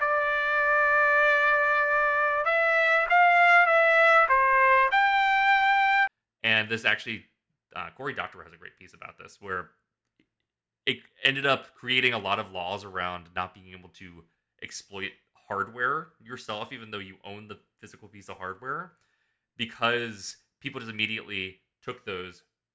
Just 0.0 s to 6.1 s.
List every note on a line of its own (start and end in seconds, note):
0.00 2.45 D5
2.45 3.06 E5
3.09 3.66 F5
3.66 4.27 E5
4.28 4.90 C5
4.91 6.08 G5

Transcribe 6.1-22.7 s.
and this actually, uh, Cory Doctorow has a great piece about this where it ended up creating a lot of laws around not being able to exploit hardware yourself, even though you own the physical piece of hardware, because people just immediately took those